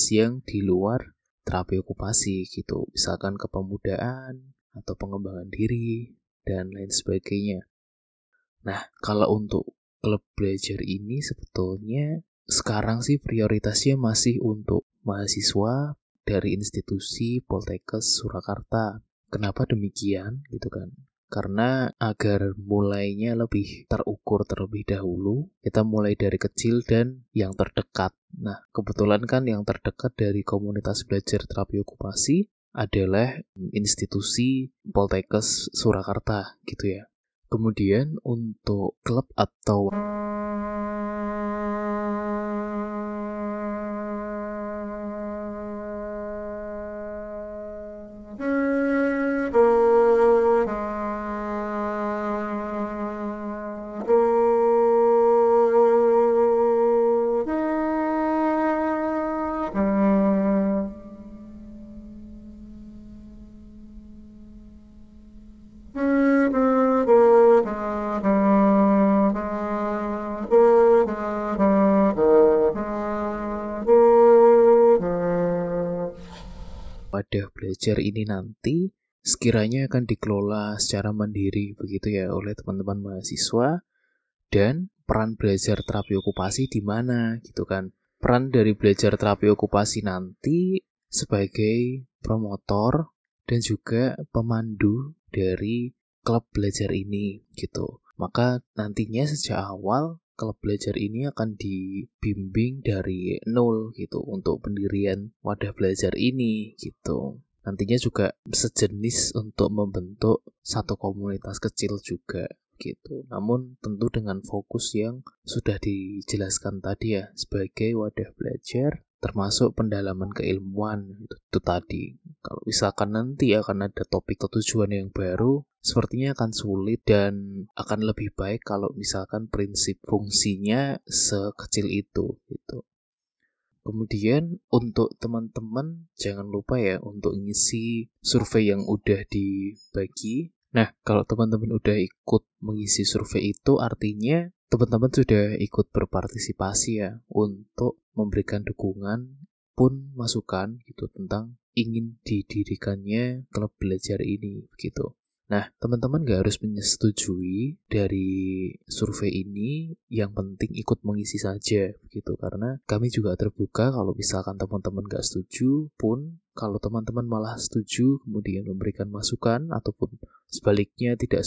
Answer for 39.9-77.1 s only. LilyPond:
\new Staff \with { instrumentName = "bassoon" } { \time 4/4 \tempo 4 = 53 gis1~ | gis2.~ gis8 cis'8~ | cis'8 ais4 gis2~ gis8~ | gis8 ais2. dis'8~ |
dis'4. g4 gis4.~ | gis2. cis'8 c'8 | ais8 gis8 g4 gis4 ais8 gis8 | g8 dis8 gis4 ais4 f4 | }